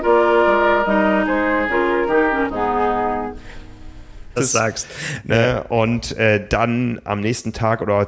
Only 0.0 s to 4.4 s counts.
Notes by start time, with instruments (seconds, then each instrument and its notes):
0.00 bassoon A#3, clarinet F4, oboe A#4, flute D5
0.46 bassoon G#3
0.84 bassoon G3, clarinet D#4, flute D#5
1.25 bassoon G#3, oboe G#4, flute C5
1.67 bassoon C#3, clarinet F4, flute A#4
2.06 bassoon D#3, clarinet D#4, oboe G4
2.29 clarinet C#4
2.48 bassoon G#2, clarinet B3, oboe D#4, flute G#4